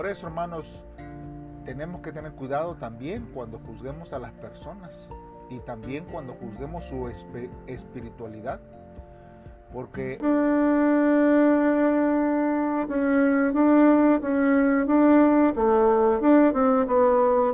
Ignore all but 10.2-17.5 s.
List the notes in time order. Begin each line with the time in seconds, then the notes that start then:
10.20 D4
12.88 C#4
13.53 D4
14.21 C#4
14.86 D4
15.55 A3
16.20 D4
16.53 C4
16.87 B3